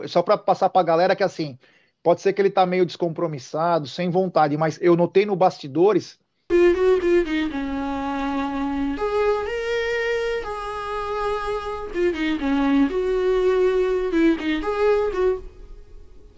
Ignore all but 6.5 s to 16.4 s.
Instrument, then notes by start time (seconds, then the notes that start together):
viola
6.50 F4
6.74 F#4
7.02 F4
7.25 D#4
7.50 C#4
8.97 G#4
9.46 A#4
10.43 G#4
11.94 F4
12.13 D#4
12.39 C#4
12.90 F#4
14.12 E4
14.39 D#4
14.62 G#4
15.13 F#4